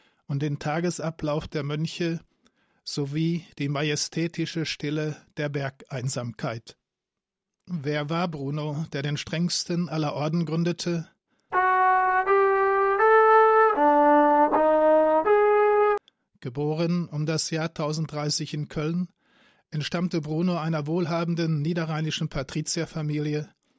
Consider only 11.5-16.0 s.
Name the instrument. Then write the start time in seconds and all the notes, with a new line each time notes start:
trombone
11.53 F#4
12.26 G4
12.98 A4
13.75 D4
14.54 D#4
15.24 G#4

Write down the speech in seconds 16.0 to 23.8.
Geboren um das Jahr 1030 in Köln, entstammte Bruno einer wohlhabenden niederrheinischen Patrizierfamilie,